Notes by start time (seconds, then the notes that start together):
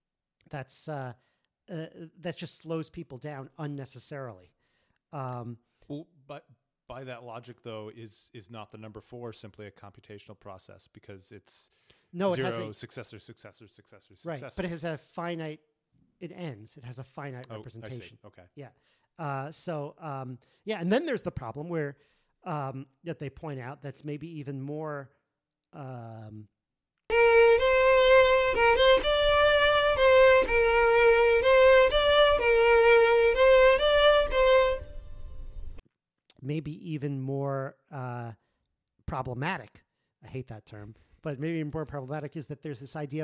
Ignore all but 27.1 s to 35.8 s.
27.10 A#4
27.58 C5
28.54 A#4
28.76 C5
29.03 D5
29.96 C5
30.47 A#4
31.42 C5
31.90 D5
32.39 A#4
33.34 C5
33.79 D5
34.31 C5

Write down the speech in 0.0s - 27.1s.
that's uh, uh, that just slows people down unnecessarily. Um, Well, but by that logic, though, is is not the number four simply a computational process because it's No, it zero has a- successor, successor, successor, right but it has a finite it ends. It has a finite Oh, representation. Okay. yeah. Uh, so um, yeah and then there's the problem where um, that they point out that's maybe even more um,